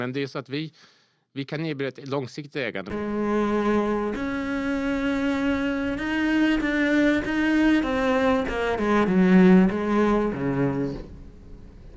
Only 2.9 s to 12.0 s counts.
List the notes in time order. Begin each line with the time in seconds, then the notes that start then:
2.90 G#3
4.15 C#4
5.98 D#4
6.60 D4
7.24 D#4
7.83 C4
8.48 A#3
8.78 G#3
9.07 F#3
9.70 G#3
10.32 C#3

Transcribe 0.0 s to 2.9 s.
Men det är så att vi, vi kan erbjuda ett långsiktigt ägande.